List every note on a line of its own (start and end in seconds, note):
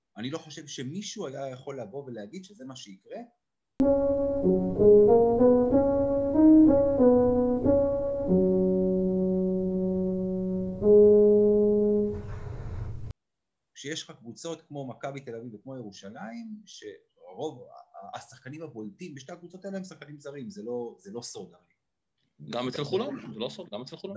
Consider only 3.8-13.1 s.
3.80 4.43 C#4
4.43 4.75 F#3
4.78 5.07 G#3
5.07 5.38 A#3
5.38 5.70 B3
5.71 6.34 C#4
6.34 6.65 D#4
6.67 6.98 C#4
6.98 7.62 B3
7.64 8.28 C#4
8.28 10.82 F#3
10.82 12.09 G#3